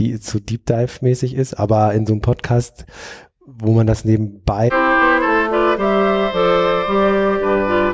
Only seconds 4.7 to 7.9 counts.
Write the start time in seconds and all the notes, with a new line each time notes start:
4.70 C4 E4 G4 C5
4.98 B3
5.20 A3 A4
5.49 F4 B4 D5
5.77 G3 G4 C5 E5
6.32 F3 A4 D5
6.87 G3 G4
7.40 G2 B4
7.66 F4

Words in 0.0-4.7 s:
die, zu Deep Dive mäßig ist. Aber in so einem Podcast, wo man das nebenbei